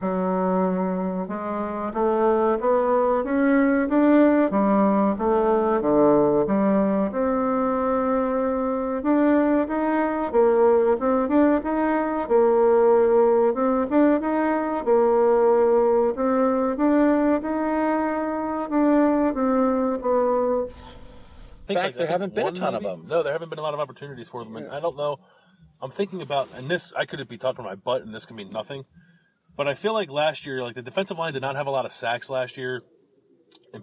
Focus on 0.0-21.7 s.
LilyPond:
\new Staff \with { instrumentName = "bassoon" } { \time 4/4 \tempo 4 = 93 fis2 gis4 a4 | b4 cis'4 d'4 g4 | a4 d4 g4 c'4~ | c'2 d'4 dis'4 |
ais4 c'8 d'8 dis'4 ais4~ | ais4 c'8 d'8 dis'4 ais4~ | ais4 c'4 d'4 dis'4~ | dis'4 d'4 c'4 b4 | }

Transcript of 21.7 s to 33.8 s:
think, back, like, there think haven't been a ton maybe? of them. No, there haven't been a lot of opportunities for them, and I don't know. I'm thinking about, and this I could be talking my butt, and this can mean nothing. But I feel like last year, like the defensive line did not have a lot of sacks last year, and